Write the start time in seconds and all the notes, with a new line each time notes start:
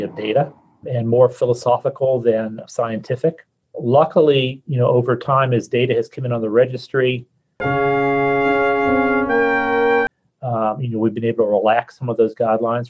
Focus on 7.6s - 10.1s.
7.60 C#3 C#4 G#4 F5
8.45 C#4
8.86 C4
9.26 A#3 A#4 G5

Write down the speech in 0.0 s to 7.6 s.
of data and more philosophical than scientific. Luckily, you know, over time, as data has come in on the registry,